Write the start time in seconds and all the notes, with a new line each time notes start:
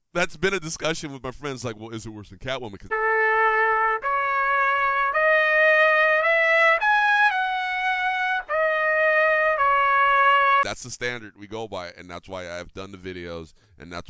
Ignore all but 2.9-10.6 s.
2.91 A4
4.02 C#5
5.13 D#5
6.22 E5
6.80 G#5
7.30 F#5
8.48 D#5
9.57 C#5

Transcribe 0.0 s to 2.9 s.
that's been a discussion with my friends like well is it worse than Catwoman because